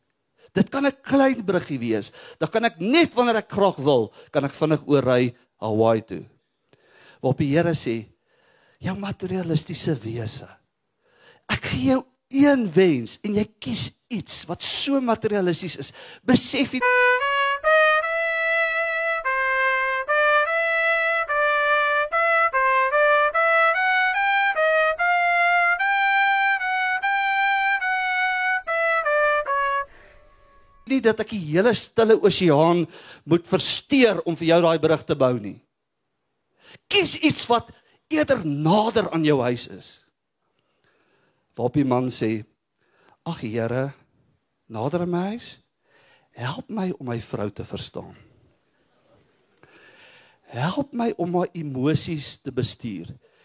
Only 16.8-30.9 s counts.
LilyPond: \new Staff \with { instrumentName = "trumpet" } { \time 4/4 \tempo 4 = 147 b'4 cis''4 dis''4 e''4~ | e''2 c''2 | d''4 e''2 d''4~ | d''4 e''4 c''4 d''4 |
e''4 fis''4 g''4 dis''4 | f''2 g''2 | fis''4 g''2 fis''4~ | fis''4 e''4 d''4 cis''4 | }